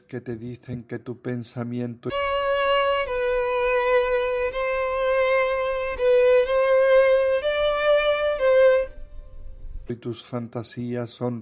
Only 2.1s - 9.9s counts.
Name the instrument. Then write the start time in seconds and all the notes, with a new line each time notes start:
violin
2.10 C#5
3.06 B4
4.52 C5
5.98 B4
6.46 C5
7.42 D5
8.38 C5